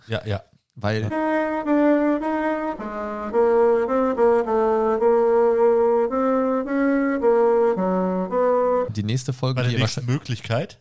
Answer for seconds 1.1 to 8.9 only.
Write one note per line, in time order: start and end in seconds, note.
1.10 1.65 D#4
1.65 2.20 D4
2.20 2.75 D#4
2.78 3.31 G#3
3.31 3.87 A#3
3.87 4.15 C4
4.16 4.44 A#3
4.45 4.99 A3
4.99 6.09 A#3
6.09 6.64 C4
6.64 7.20 C#4
7.20 7.75 A#3
7.75 8.29 F#3
8.29 8.84 B3